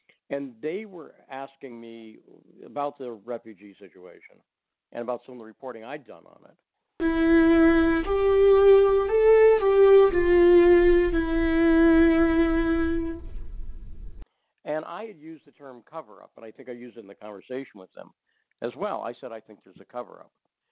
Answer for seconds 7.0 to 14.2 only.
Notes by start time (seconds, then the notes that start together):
7.00 E4
8.05 G4
9.08 A4
9.59 G4
10.11 F4
11.12 E4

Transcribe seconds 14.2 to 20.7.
And I had used the term cover up, and I think I used it in the conversation with them as well. I said I think there's a cover up.